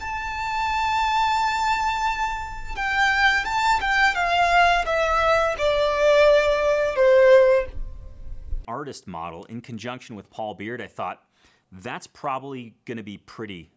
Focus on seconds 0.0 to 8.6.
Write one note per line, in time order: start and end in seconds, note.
0.00 2.76 A5
2.76 3.45 G5
3.45 3.80 A5
3.81 4.14 G5
4.14 4.84 F5
4.85 5.55 E5
5.58 6.95 D5
6.95 7.65 C5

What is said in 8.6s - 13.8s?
artist model in conjunction with Paul Beard, I thought, that's probably going to be pretty